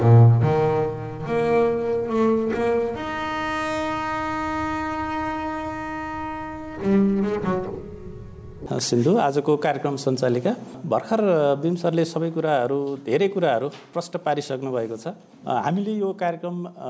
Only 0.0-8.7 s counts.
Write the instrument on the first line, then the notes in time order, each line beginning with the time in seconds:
double bass
0.00 A#2
0.42 D#3
1.26 A#3
2.09 A3
2.53 A#3
2.95 D#4
6.82 G3
7.22 G#3
7.44 F#3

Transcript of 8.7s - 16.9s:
सिन्धु। आजको कार्यक्रम सञ्चालिका भर्खर बिम सरले सबै कुराहरू धेरै कुराहरू प्रष्ट पारिसक्नु भएको छ। हामीले यो कार्यक्रम